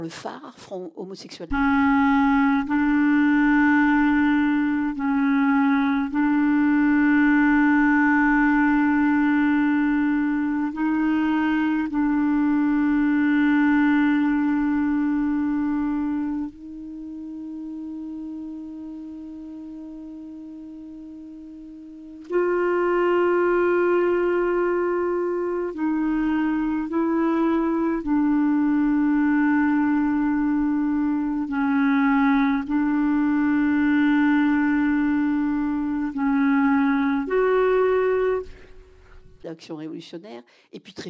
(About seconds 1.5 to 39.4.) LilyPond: \new Staff \with { instrumentName = "clarinet" } { \time 4/4 \tempo 4 = 52 cis'4 d'2 cis'4 | d'1 | dis'4 d'2.~ | d'4 dis'2.~ |
dis'2 f'2~ | f'4 dis'4 e'4 d'4~ | d'2 cis'4 d'4~ | d'2 cis'4 fis'4 | }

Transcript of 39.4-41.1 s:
d'action révolutionnaire, et puis très